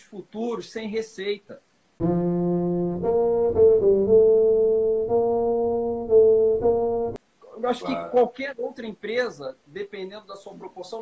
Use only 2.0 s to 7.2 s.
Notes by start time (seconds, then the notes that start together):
2.00 F3
3.03 A#3
3.54 A3
3.81 G3
4.06 A3
5.08 A#3
6.09 A3
6.61 A#3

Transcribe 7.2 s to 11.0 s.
Eu acho claro. que qualquer outra empresa, dependendo da sua proporção,